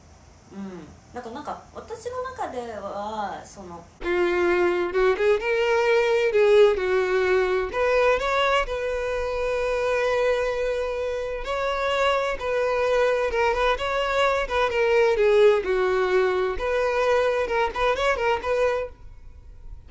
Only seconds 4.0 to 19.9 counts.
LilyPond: \new Staff \with { instrumentName = "violin" } { \time 4/4 \tempo 4 = 129 f'2 fis'8 gis'8 ais'4~ | ais'4 gis'4 fis'2 | b'4 cis''4 b'2~ | b'1 |
cis''2 b'2 | ais'8 b'8 cis''4. b'8 ais'4 | gis'4 fis'2 b'4~ | b'4 ais'8 b'8 cis''8 ais'8 b'4 | }